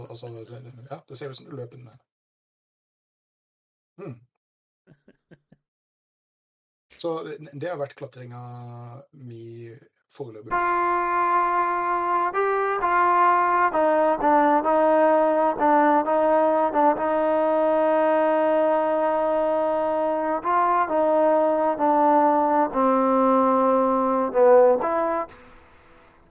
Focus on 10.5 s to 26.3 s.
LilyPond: \new Staff \with { instrumentName = "trombone" } { \time 4/4 \tempo 4 = 130 f'1 | g'4 f'2 dis'4 | d'4 dis'2 d'4 | dis'4. d'8 dis'2~ |
dis'1~ | dis'4. f'4 dis'4.~ | dis'8 d'2 c'4.~ | c'2 b4 e'4 | }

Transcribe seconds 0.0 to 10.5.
altså, ja, det ser ut som du løper den. Hmm. Så det, har vært klatringa mi foreløpig